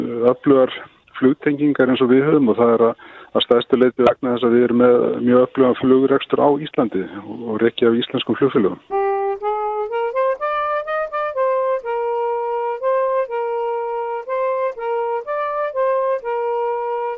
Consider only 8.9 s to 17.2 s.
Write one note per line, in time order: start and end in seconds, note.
8.90 9.38 G4
9.40 9.88 G#4
9.88 10.12 A#4
10.12 10.37 C5
10.39 10.84 D5
10.84 11.09 D#5
11.10 11.33 D5
11.33 11.82 C5
11.83 12.80 A#4
12.80 13.27 C5
13.27 14.25 A#4
14.26 14.74 C5
14.75 15.24 A#4
15.24 15.72 D5
15.72 16.21 C5
16.21 17.18 A#4